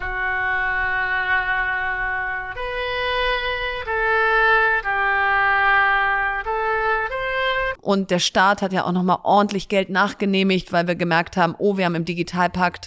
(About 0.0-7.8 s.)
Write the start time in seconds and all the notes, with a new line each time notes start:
0.00 F#4
2.55 B4
3.85 A4
4.83 G4
6.45 A4
7.10 C5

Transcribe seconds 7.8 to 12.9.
Und der Staat hat ja auch nochmal ordentlich Geld nachgenehmigt, weil wir gemerkt haben, oh, wir haben im Digitalpakt